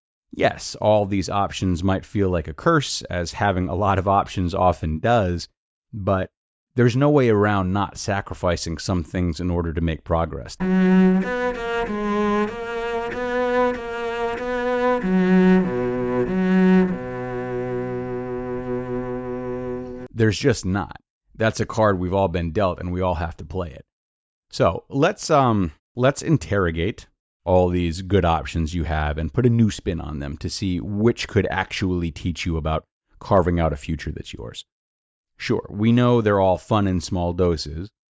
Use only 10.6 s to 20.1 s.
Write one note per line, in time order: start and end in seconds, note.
10.60 11.21 F#3
11.23 11.55 B3
11.55 11.87 A#3
11.87 12.48 G#3
12.48 13.11 A#3
13.12 13.74 B3
13.74 14.38 A#3
14.38 15.01 B3
15.02 15.64 F#3
15.64 16.26 B2
16.26 16.90 F#3
16.91 20.07 B2